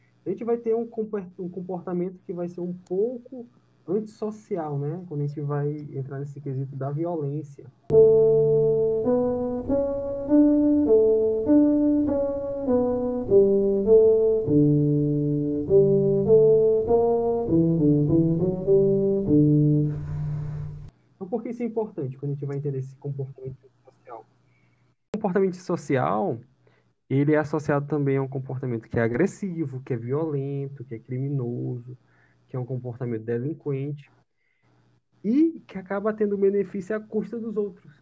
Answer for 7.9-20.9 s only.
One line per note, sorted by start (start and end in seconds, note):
7.90 9.04 A3
9.04 9.64 B3
9.68 10.28 C#4
10.28 10.86 D4
10.86 11.46 A3
11.46 12.06 D4
12.06 12.66 C#4
12.66 13.26 B3
13.29 13.85 G3
13.85 14.45 A3
14.46 15.66 D3
15.68 16.25 G3
16.25 16.85 A3
16.87 17.47 A#3
17.48 17.78 E3
17.78 18.08 D3
18.09 18.39 E3
18.40 18.65 F#3
18.65 19.25 G3
19.26 19.86 D3